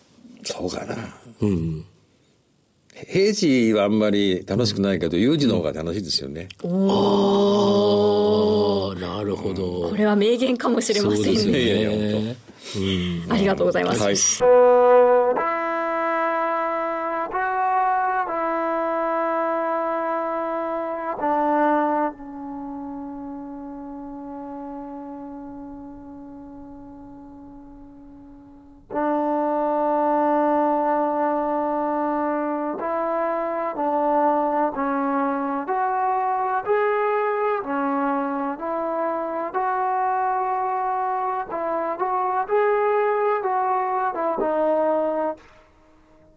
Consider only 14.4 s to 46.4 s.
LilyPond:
\new Staff \with { instrumentName = "trombone" } { \time 4/4 \tempo 4 = 62 b4 e'2 fis'4 | e'2. d'4 | cis'1~ | cis'2. d'4~ |
d'2. e'4 | d'4 cis'4 fis'4 gis'4 | cis'4 e'4 fis'2 | e'8 fis'8 gis'4 fis'8. e'16 dis'4 | }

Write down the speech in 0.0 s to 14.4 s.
そうかな。うん。平時はあんまり楽しくないけど、有事の方が楽しいですよね。ああ、なるほど。これは名言かもしれませんね。ねありがとうございます。はい、